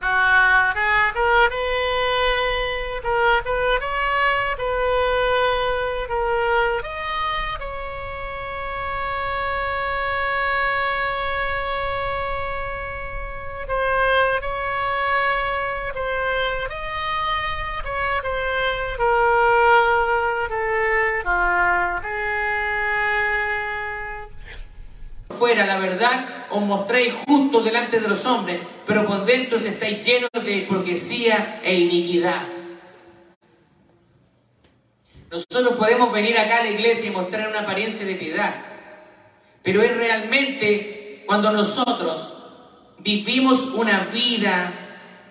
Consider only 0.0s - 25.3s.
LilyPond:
\new Staff \with { instrumentName = "oboe" } { \time 4/4 \tempo 4 = 79 fis'4 gis'8 ais'8 b'2 | ais'8 b'8 cis''4 b'2 | ais'4 dis''4 cis''2~ | cis''1~ |
cis''2 c''4 cis''4~ | cis''4 c''4 dis''4. cis''8 | c''4 ais'2 a'4 | f'4 gis'2. | }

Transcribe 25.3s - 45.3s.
fuera, la verdad, os mostráis justos delante de los hombres, pero por dentro estáis llenos de hipocresía e iniquidad. Nosotros podemos venir acá a la iglesia y mostrar una apariencia de piedad, pero es realmente cuando nosotros vivimos una vida